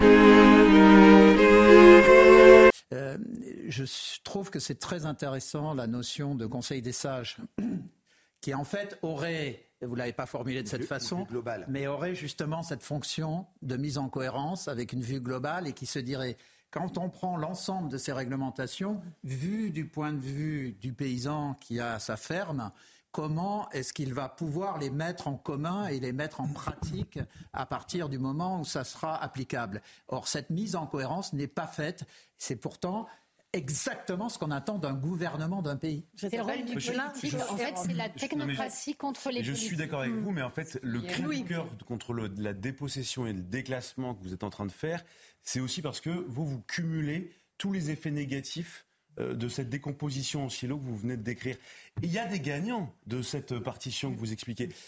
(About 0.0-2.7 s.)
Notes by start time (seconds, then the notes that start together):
0.00 G#3 C4 D#4 G#4
0.66 G3 D#4 A#4
1.36 G#3 G#4 C5
1.67 F4
2.03 A3 F#4 C5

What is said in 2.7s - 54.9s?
Euh, je trouve que c'est très intéressant la notion de Conseil des sages, qui en fait aurait, vous l'avez pas formulé de cette façon, mais aurait justement cette fonction de mise en cohérence avec une vue globale et qui se dirait quand on prend l'ensemble de ces réglementations, vu du point de vue du paysan qui a sa ferme, comment est-ce qu'il va pouvoir les mettre en commun et les mettre en pratique à partir du moment où ça sera applicable? Or, cette mise en cohérence n'est pas faite. C'est pourtant exactement ce qu'on attend d'un gouvernement d'un pays. C'est le rôle du politique. En fait, c'est la technocratie contre les Je suis d'accord avec vous, mais en fait, le cri du cœur contre la dépossession et le déclassement que vous êtes en train de faire, c'est aussi parce que vous, vous cumulez tous les effets négatifs euh, de cette décomposition en silo que vous venez de décrire. Il y a des gagnants de cette partition que vous expliquez.